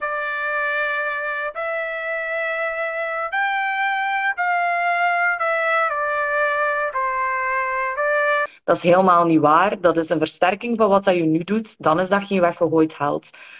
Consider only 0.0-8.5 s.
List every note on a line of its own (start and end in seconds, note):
0.00 1.54 D5
1.54 3.31 E5
3.31 4.34 G5
4.36 5.39 F5
5.39 5.89 E5
5.89 6.92 D5
6.93 7.96 C5
7.96 8.46 D5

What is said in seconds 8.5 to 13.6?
Dat is helemaal niet waar. Dat is een versterking van wat dat je nu doet. Dan is dat geen weggegooid geld.